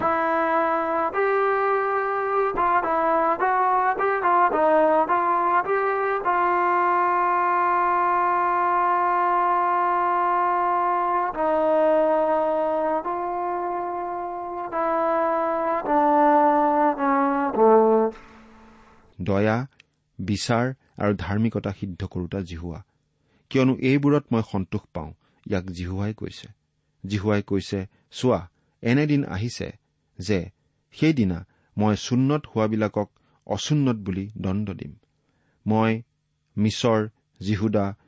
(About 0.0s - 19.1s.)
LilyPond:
\new Staff \with { instrumentName = "trombone" } { \time 4/4 \tempo 4 = 106 e'2 g'2~ | g'8 f'8 e'4 fis'4 g'8 f'8 | dis'4 f'4 g'4 f'4~ | f'1~ |
f'1 | dis'2. f'4~ | f'2 e'2 | d'2 cis'4 a4 | }